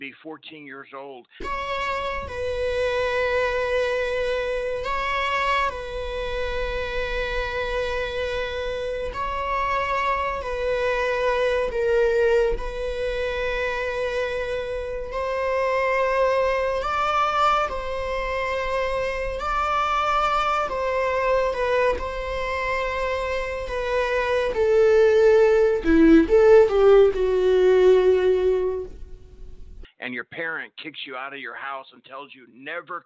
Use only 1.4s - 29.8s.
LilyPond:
\new Staff \with { instrumentName = "viola" } { \time 4/4 \tempo 4 = 70 cis''4 b'2. | cis''4 b'2.~ | b'4 cis''4. b'4. | ais'4 b'2. |
c''2 d''4 c''4~ | c''4 d''4. c''4 b'8 | c''2 b'4 a'4~ | a'8 e'8 a'8 g'8 fis'2 | }